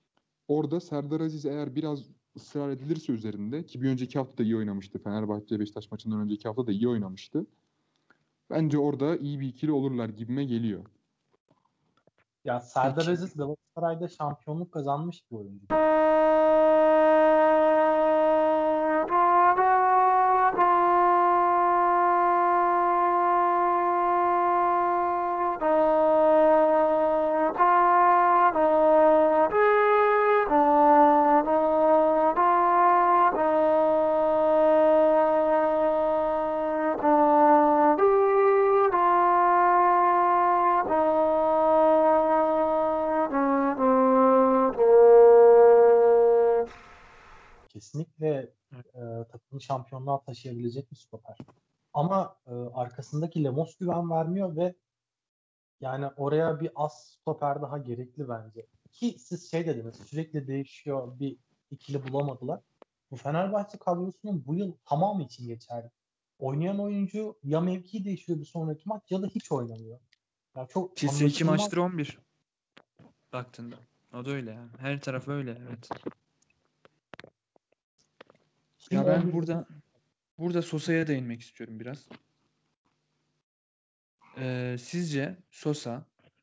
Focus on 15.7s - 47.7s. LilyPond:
\new Staff \with { instrumentName = "trombone" } { \time 4/4 \tempo 4 = 62 dis'2.~ dis'8 f'8 | fis'4 f'2.~ | f'2~ f'16 dis'4.~ dis'16~ | dis'16 f'4 dis'4 gis'4 d'8.~ |
d'16 dis'4 f'4 dis'4.~ dis'16~ | dis'2 d'4 g'4 | f'2 dis'2~ | dis'8 cis'8 c'4 ais2 | }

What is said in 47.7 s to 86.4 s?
Kesinlikle e, takımı şampiyonluğa taşıyabilecek bir stoper. Ama e, arkasındaki Lemos güven vermiyor ve yani oraya bir az stoper daha gerekli bence. Ki siz şey dediniz sürekli değişiyor bir ikili bulamadılar. Bu Fenerbahçe kadrosunun bu yıl tamamı için geçerli. Oynayan oyuncu ya mevki değişiyor bir sonraki maç ya da hiç oynamıyor. Ya çok Chelsea 2 maçtır 11. Baktığında. O da öyle yani. Her taraf öyle evet. Ya ben burada burada Sosa'ya değinmek istiyorum biraz. Ee, sizce Sosa